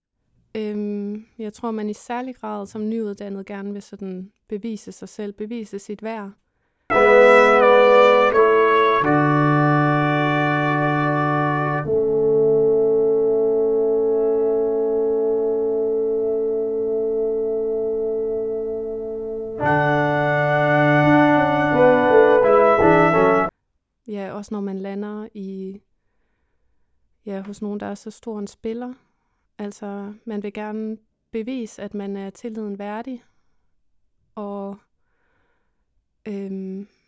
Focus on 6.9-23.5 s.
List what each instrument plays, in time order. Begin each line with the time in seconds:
6.90 tuba G#3, trombone B3, horn B4, trumpet E5
7.60 trumpet D5
8.30 tuba A3, trombone E4, horn A4, trumpet C#5
9.00 tuba D3, trombone F#4, trumpet D5
11.85 tuba A3, trombone C#4, trumpet E5
19.58 tuba D3, trombone D4, trumpet F#5
21.03 tuba D4
21.35 tuba C#4
21.72 tuba B3, horn B4
22.09 tuba A3
22.42 tuba G#3, trombone E4, trumpet E5
22.80 tuba E3, trombone D4, horn G#4
23.11 tuba F#3, trombone C#4, horn A4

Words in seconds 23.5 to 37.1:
Ja, også når man lander i, ja, hos nogen, der er så stor en spiller. Altså, man vil gerne bevise, at man er tilliden værdig. Og øhm,